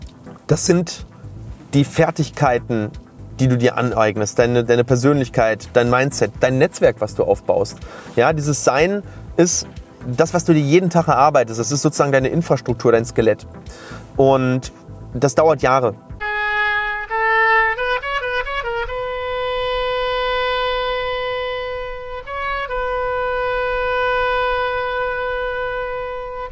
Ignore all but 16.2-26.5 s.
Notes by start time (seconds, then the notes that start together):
16.20 G#4
17.09 A4
17.76 B4
18.02 C#5
18.21 B4
18.45 C#5
18.63 A#4
18.87 B4
22.26 C#5
22.68 B4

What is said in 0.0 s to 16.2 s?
das sind die Fertigkeiten, die du dir aneignest, deine, deine Persönlichkeit, dein Mindset, dein Netzwerk, was du aufbaust. Ja, dieses Sein ist das, was du dir jeden Tag erarbeitest. Das ist sozusagen deine Infrastruktur, dein Skelett. Und das dauert Jahre.